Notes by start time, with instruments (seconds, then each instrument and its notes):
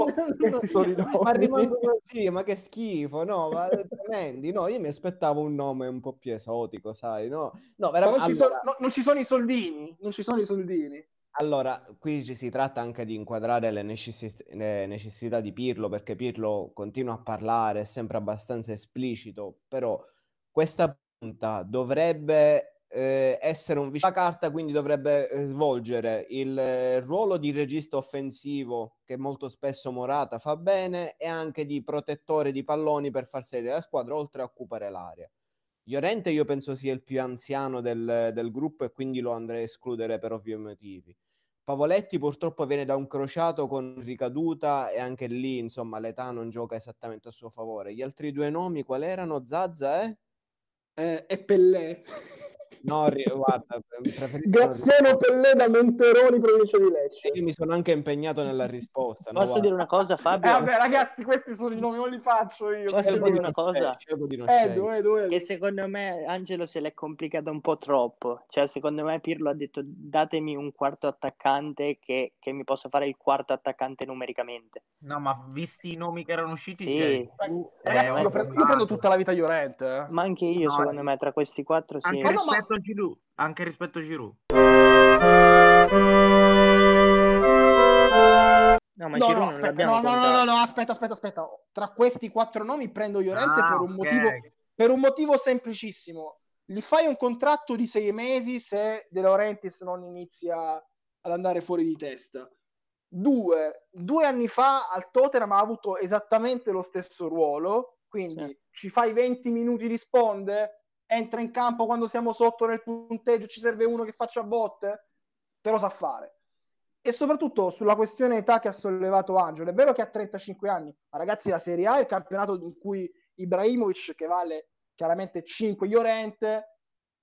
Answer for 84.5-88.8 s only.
84.50 bassoon C3, clarinet G4, oboe C5, flute D#5
85.18 bassoon F3, clarinet G#4, oboe D5, flute F5
85.87 bassoon G3, clarinet G4, oboe B4, flute D5
87.40 bassoon C4, oboe C5, flute E5
87.74 bassoon B3
88.09 bassoon A3, clarinet A4, flute F5